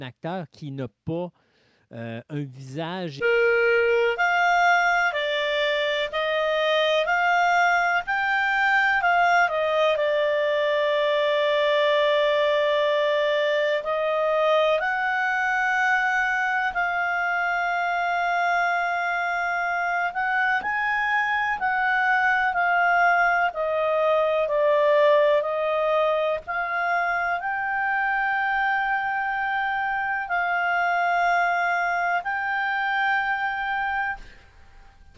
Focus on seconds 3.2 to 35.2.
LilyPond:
\new Staff \with { instrumentName = "clarinet" } { \time 4/4 \tempo 4 = 62 ais'4 f''4 d''4 dis''4 | f''4 g''4 f''8 dis''8 d''4~ | d''2. dis''4 | fis''2 f''2~ |
f''4. fis''8 gis''4 fis''4 | f''4 dis''4 d''4 dis''4 | f''4 g''2. | f''2 g''2 | }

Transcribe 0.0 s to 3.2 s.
acteur qui n'a pas euh, un visage